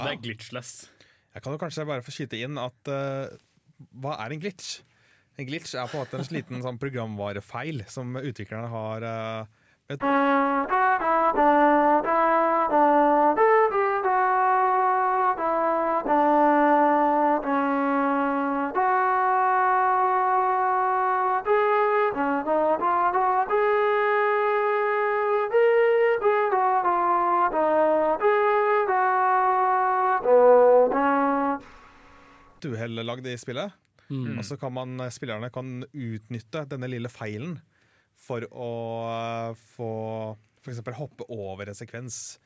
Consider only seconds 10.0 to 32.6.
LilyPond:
\new Staff \with { instrumentName = "trombone" } { \time 4/4 \tempo 4 = 89 cis'4 fis'8 e'8 d'4 e'4 | d'4 a'8 g'8 fis'2 | e'4 d'2 cis'4~ | cis'4 fis'2.~ |
fis'4 gis'4 cis'8 dis'8 f'8 fis'8 | gis'2. ais'4 | gis'8 fis'8 f'4 dis'4 gis'4 | fis'2 b4 cis'4 | }